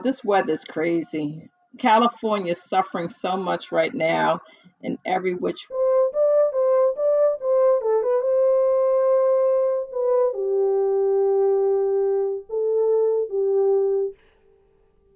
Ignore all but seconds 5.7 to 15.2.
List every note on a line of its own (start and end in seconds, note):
5.70 6.12 C5
6.12 6.52 D5
6.52 6.95 C5
6.96 7.38 D5
7.40 7.81 C5
7.81 8.02 A4
8.02 8.20 B4
8.20 9.89 C5
9.91 10.33 B4
10.33 12.44 G4
12.49 13.29 A4
13.29 14.14 G4